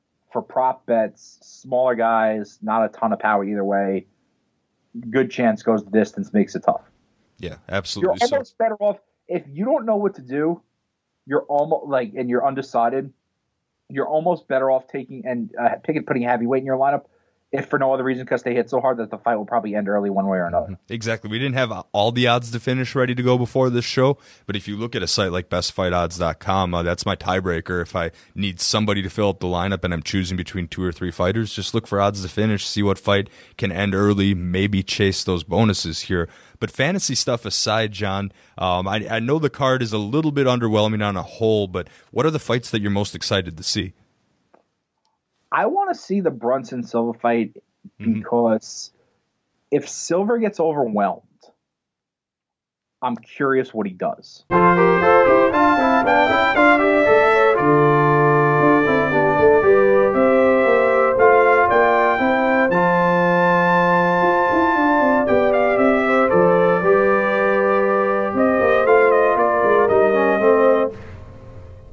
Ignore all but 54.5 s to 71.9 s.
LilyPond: <<
  \new Staff \with { instrumentName = "trumpet" } { \time 4/4 \tempo 4 = 117 c''2 a''4 g''4 | f''8 e''4. d''2~ | d''2. e''4~ | e''4 f''4 g''2 |
a''1~ | a''4 g''8 f''8 e''4 d''4~ | d''2. dis''4 | f''8 dis''8 d''4 dis''2 | }
  \new Staff \with { instrumentName = "horn" } { \time 4/4 a'8 ais'8 c''4 f''4. e''8 | d''4. cis''8 a'2~ | a'4 g'8 a'8 b'4 c''4~ | c''2 d''4 c''4~ |
c''1 | d''2~ d''8 c''4. | b'2. c''4~ | c''4 ais'2 c''4 | }
  \new Staff \with { instrumentName = "trombone" } { \time 4/4 f'8 g'8 a'8 g'8 f'8 e'8 d'8 e'8 | f'8 g'8 a'4 f'2~ | f'8 e'8 d'4 g'2~ | g'4 f'2 e'4 |
f'1~ | f'4 g'2 a'4 | g'1 | f'2 dis'8 cis'8 c'4 | }
  \new Staff \with { instrumentName = "tuba" } { \time 4/4 f4 f'8 e'8 d'8 c'8 b8 cis'8 | d'4 a4 d2 | d'8 c'8 b8 a8 g4 c'4 | ais4 a4 ais4 c'4 |
f2. f'8 e'8 | d'8 c'8 b4 c'4 f4 | g2. c'8 ais8 | a4 ais8 gis8 g4 a4 | }
>>